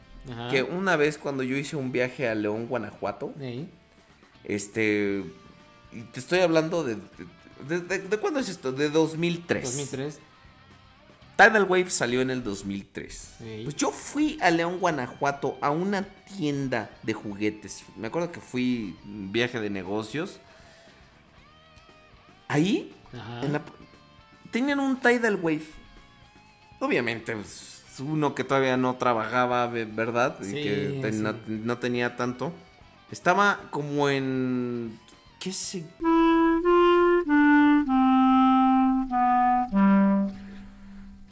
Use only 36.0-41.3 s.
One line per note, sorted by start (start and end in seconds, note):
36.00 36.61 E4
36.61 37.22 F4
37.25 37.84 D4
37.84 39.07 C4
39.07 39.68 B3
39.68 40.30 G3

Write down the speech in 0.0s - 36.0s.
Ajá. que una vez cuando yo hice un viaje a León, Guanajuato, este... Y te estoy hablando de... ¿De, de- de cuándo es esto? De 2003. 2003. Tidal Wave salió en el 2003. Sí. Pues yo fui a León, Guanajuato, a una tienda de juguetes. Me acuerdo que fui viaje de negocios. Ahí, Ajá. en la- tenían un Tidal Wave. Obviamente, pues, uno que todavía no trabajaba, ve- ¿verdad? Y que sí. no, no tenía tanto. Estaba como en... ¿Qué, se,